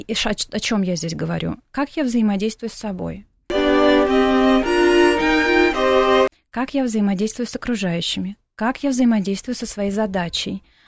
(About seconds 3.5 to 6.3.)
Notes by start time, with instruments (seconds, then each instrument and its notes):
3.50 cello B3, viola D4, violin G4 D5
4.06 viola C4, cello C4, violin D#5
4.61 cello D4, viola F4, violin A#4 A#5
5.16 viola D#4, cello D#4, violin G5
5.45 viola F4
5.72 cello C4, viola G4, violin C5 D#5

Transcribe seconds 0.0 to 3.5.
и, и о, о чем я здесь говорю? Как я взаимодействую с собой?